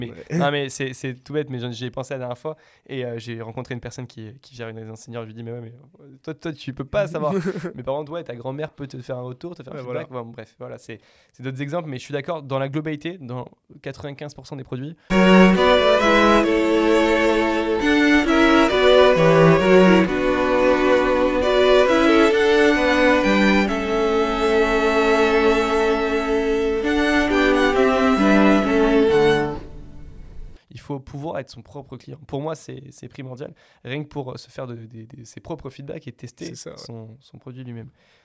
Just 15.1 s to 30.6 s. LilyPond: <<
  \new Staff \with { instrumentName = "violin" } { \time 4/4 \tempo 4 = 133 cis''4 d''4 e''4 cis''4~ | cis''2 fis''4 e''4 | d''4 cis''2 b'4~ | b'2 d''4 e''4 |
fis''2 g''4 e''4~ | e''1~ | e''2 fis''4 g''8 fis''8 | e''2. fis''4 | }
  \new Staff \with { instrumentName = "violin" } { \time 4/4 ais'4 b'2 a'4~ | a'2. ais'4 | b'2 ais'4 fis'4~ | fis'2 b'4. a'8~ |
a'4 b'2 a'4~ | a'1~ | a'2. g'4~ | g'4 b'4 a'2 | }
  \new Staff \with { instrumentName = "viola" } { \time 4/4 fis'2 e'2~ | e'2 d'4 e'4 | fis'4 g'4 fis'8 e'8 d'4~ | d'2 fis'4 e'4 |
d'2. cis'4~ | cis'1~ | cis'2 d'2 | c'4 d'4 cis'4 a4 | }
  \new Staff \with { instrumentName = "cello" } { \time 4/4 fis4 b8 a8 gis4 a4~ | a2 d'4 cis'4 | b4 e4 fis4 b4~ | b2. cis'4 |
d'4 b4 g4 a4~ | a1~ | a2 d'4 b4 | c'4 g4 a4 d4 | }
>>